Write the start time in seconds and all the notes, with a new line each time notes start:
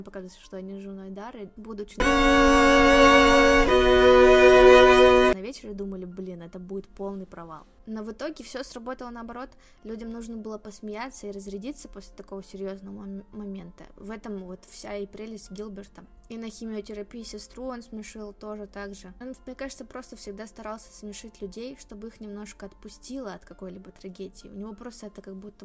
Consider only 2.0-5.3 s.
2.00 A#3 C#4 C#5 F#5
3.65 B3 F#4 B4 D#5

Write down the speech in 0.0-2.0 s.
показывается, что они с женой Дары, будучи